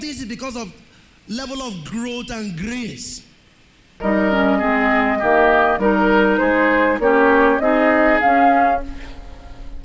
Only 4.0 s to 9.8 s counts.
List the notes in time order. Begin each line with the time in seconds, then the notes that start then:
4.00 G3 D#4 A#4 D#5
4.31 C#4
4.58 G#3 C4 G#4
5.19 D#3 A#3 G4
5.78 G3 D#4 A#4
6.37 G#3 G#4 C5
6.98 A#3 C#4 G4 C#5
7.59 C4 D#4 G#4 D#5
8.20 C#4 F5